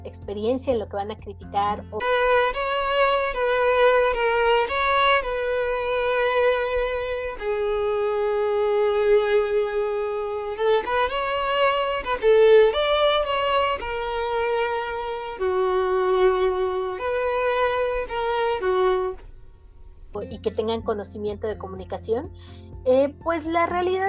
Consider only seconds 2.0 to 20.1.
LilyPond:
\new Staff \with { instrumentName = "violin" } { \time 4/4 \tempo 4 = 112 b'4 cis''4. b'4. | ais'4 cis''4 b'2~ | b'2 gis'2~ | gis'1 |
a'8 b'8 cis''4.~ cis''16 b'16 a'4 | d''4 cis''4 ais'2~ | ais'4 fis'2. | b'2 ais'4 fis'4 | }